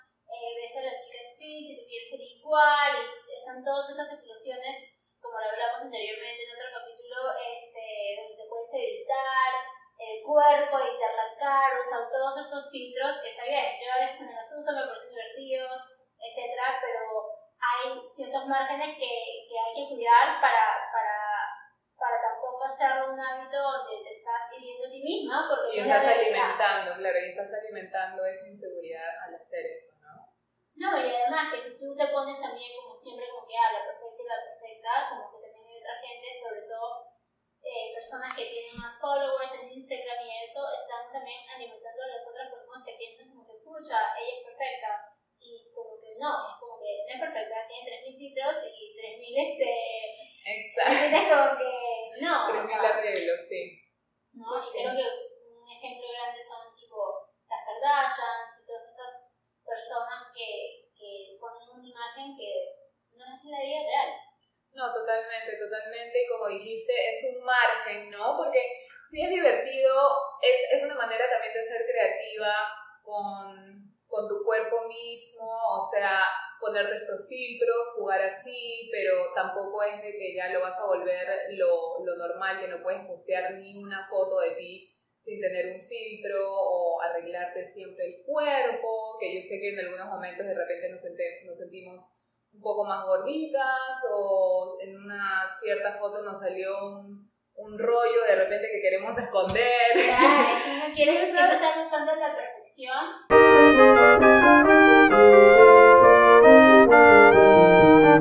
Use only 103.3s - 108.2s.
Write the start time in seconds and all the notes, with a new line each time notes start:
103.30 D#4 G4 A#4 D#5
103.54 D4
103.73 C4 G#4 C5
103.95 B3 D5 F5
104.18 C4 G4 D#5 G#5
104.41 D4 F4 F5
104.62 D#4 G4 D#5
104.68 G5
104.86 A#4
105.09 G#3 G#4 C5 F5
105.31 G4
105.54 A3 F4
106.00 A#3 D5
106.18 A#4
106.41 C4 D#4 D#5
106.67 G4
106.85 A#3 D4 A#4 F5
107.08 G#3
107.31 G3 D#4 G5
107.56 F3
107.79 D#3
108.02 D4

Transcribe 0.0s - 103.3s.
eh, ves a las chicas fit y tú quieres ser igual, y están todas estas explicaciones, como lo hablamos anteriormente en otro capítulo, este, donde te puedes editar el cuerpo, editar la cara, todos estos filtros, que está bien, yo a veces me los uso, me parecen divertidos, etcétera, pero hay ciertos márgenes que, que hay que cuidar para, para, para tampoco hacerlo un hábito donde te estás hiriendo a ti misma, porque Y estás alimentando, claro, y estás alimentando esa inseguridad al hacer eso, ¿no? No, y además que si tú te pones también como siempre como que ah, la perfecta y la perfecta, como que también hay otra gente, sobre todo eh, personas que tienen más followers en Instagram y eso, están también alimentando a las otras personas que piensan como que, pucha, ella es perfecta. Y como que no, es como que no es perfecta, tiene 3.000 filtros y 3.000 este... Exacto. Es como que no, o 3.000 sea, arreglos, sí. ¿no? Sí, Y sí. creo que un ejemplo grande son tipo las Kardashians y todas estas personas que, que ponen una imagen que no es la vida real. No, totalmente, totalmente. Y como dijiste, es un margen, ¿no? Porque sí es divertido, es, es una manera también de ser creativa con, con tu cuerpo mismo, o sea, ponerte estos filtros, jugar así, pero tampoco es de que ya lo vas a volver lo, lo normal, que no puedes postear ni una foto de ti sin tener un filtro o arreglarte siempre el cuerpo, que yo sé que en algunos momentos de repente nos, nos sentimos un poco más gorditas o en una cierta foto nos salió un, un rollo de repente que queremos esconder. Claro, uno quiere siempre estar buscando la perfección